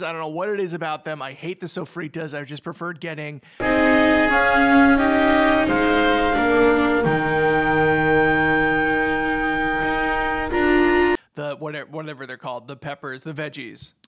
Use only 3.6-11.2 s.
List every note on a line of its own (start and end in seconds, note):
3.60 4.29 C4
3.60 4.28 D#4
3.60 4.97 G#4
3.60 4.29 D#5
4.28 4.96 C#4
4.28 5.67 C#4
4.28 4.98 F5
4.96 6.33 D#4
4.96 5.66 G4
4.96 5.67 D#5
5.67 6.37 G#3
5.67 6.37 C5
5.67 7.04 F5
6.33 7.05 A#3
6.33 7.02 D4
6.33 11.15 A#4
7.04 9.81 D#3
7.04 10.50 D#4
7.04 10.49 G5
9.81 10.50 D#4
10.51 11.15 D4
10.51 11.15 F4
10.51 11.15 A#5